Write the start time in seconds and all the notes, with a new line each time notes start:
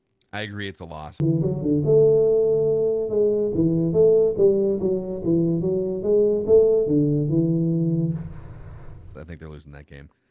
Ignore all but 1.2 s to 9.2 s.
1.20 E3
1.41 F#3
1.62 D3
1.85 A3
3.09 G#3
3.54 E3
3.92 A3
4.37 G3
4.80 F#3
5.24 E3
5.61 F#3
6.03 G#3
6.46 A3
6.87 D3
7.29 E3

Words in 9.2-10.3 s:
I think they're losing that game.